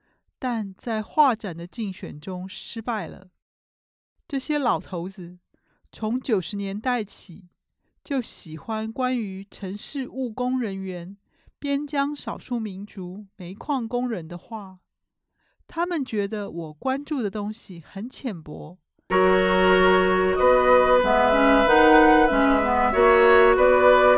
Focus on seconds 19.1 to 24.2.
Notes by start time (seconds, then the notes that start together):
19.10 F#3 F#4 A#4 C#5
20.35 B3 B4 D#5
21.02 G#3 B3 E5
21.31 C#4
21.65 D#3 D#4 F#5
22.27 G#3 C#4 E5
22.62 B3
22.92 A#3 F#4 C#5
23.56 B3 B4 D5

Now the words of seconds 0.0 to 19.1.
但在画展的竞选中失败了。这些老头子从九十年代起就喜欢关于城市务工人员。边疆少数民族煤矿工人的话。他们觉得我关注的东西很浅薄，